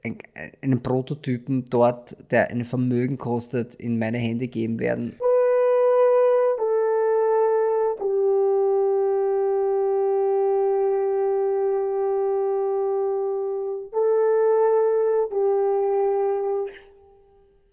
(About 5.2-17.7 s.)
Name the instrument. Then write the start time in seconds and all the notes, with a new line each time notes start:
horn
5.20 B4
6.58 A4
7.99 G4
13.92 A4
15.31 G4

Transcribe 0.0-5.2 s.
einen, Prototypen dort, der ein Vermögen kostet, in meine Hände geben werden.